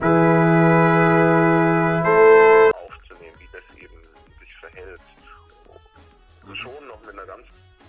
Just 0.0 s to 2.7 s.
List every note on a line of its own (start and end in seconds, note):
0.00 2.04 E3
0.00 2.71 E4
0.00 2.03 G#4
0.00 2.03 B4
2.03 2.71 A3
2.03 2.71 A4
2.03 2.71 C5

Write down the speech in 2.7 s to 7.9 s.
aufzunehmen, wie das eben sich verhält. Schon noch mit einer ganz